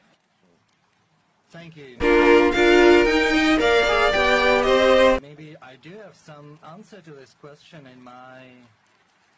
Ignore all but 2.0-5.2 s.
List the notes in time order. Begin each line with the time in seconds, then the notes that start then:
2.00 A#3 D4 F4 A#4
2.51 D4 F4 A#4 F5
3.04 D#4 G5
3.32 D#5
3.58 A#3 A#4 D5 F5
3.87 G#4
4.12 B3 G4 G5
4.62 C4 C5 D#5